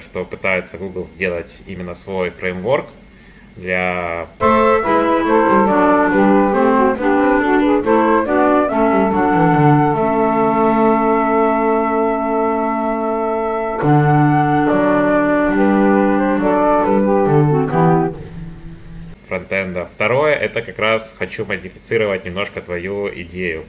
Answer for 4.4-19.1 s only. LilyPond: <<
  \new Staff \with { instrumentName = "flute" } { \time 4/4 \tempo 4 = 140 e''2 c''4 d''4 | b'4 c''4 b'4 a'8 b'8 | c''4 d''4 e''4 fis''4~ | fis''4 e''2.~ |
e''1~ | e''2 fis''2 | d''2 b'4. c''8 | d''4 b'4 a'4 g'4 | }
  \new Staff \with { instrumentName = "saxophone" } { \time 4/4 c''4 b'4 a'2 | g'4. fis'8 g'4 fis'8 gis'8 | a'4 fis'4 a'2~ | a'1~ |
a'1~ | a'1~ | a'2 g'2 | a'4. g'4 fis'8 e'4 | }
  \new Staff \with { instrumentName = "clarinet" } { \time 4/4 a'4 e'2 d'4~ | d'4 c'4 d'2 | e'4 d'4 cis'4 d'4~ | d'4 cis'2.~ |
cis'1~ | cis'2 d'2~ | d'1~ | d'2~ d'8 c'8 b4 | }
  \new Staff \with { instrumentName = "double bass" } { \time 4/4 a4 gis4 a8 g8 fis4 | g4 a4 b8 c'8 d'4 | a4 b4 a8 g8 fis8 e8 | d4 a2.~ |
a1~ | a2 d2 | fis2 g2 | fis4 g4 d4 e4 | }
>>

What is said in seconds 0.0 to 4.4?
что пытается Google сделать именно свой фреймворк для